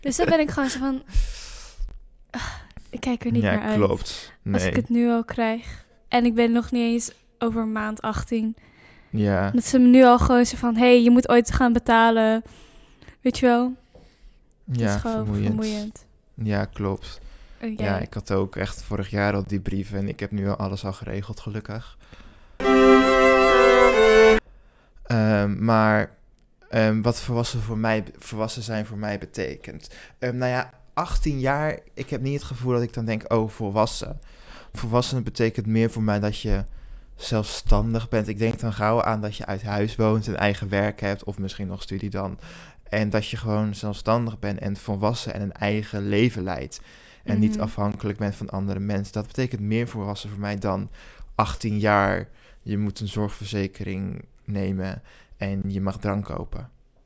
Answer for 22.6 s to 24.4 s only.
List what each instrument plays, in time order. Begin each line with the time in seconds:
22.60 cello C4, viola C4, violin G4 E5
23.04 viola G4, violin C5
23.50 cello B3
23.92 cello A3, viola A4, violin F#5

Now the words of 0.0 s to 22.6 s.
Dus dan ben ik gewoon zo van... ah, ik kijk er niet ja, meer uit. klopt. Als ik het nu al krijg. En ik ben nog niet eens over maand 18. Ja, Dat ze me nu al gewoon zo van... Hé, hey, je moet ooit gaan betalen. Weet je wel? Ja is gewoon vermoeiend. vermoeiend. Ja, klopt. En Ja, ik had ook echt vorig jaar al die brieven en ik heb nu al alles al geregeld, gelukkig.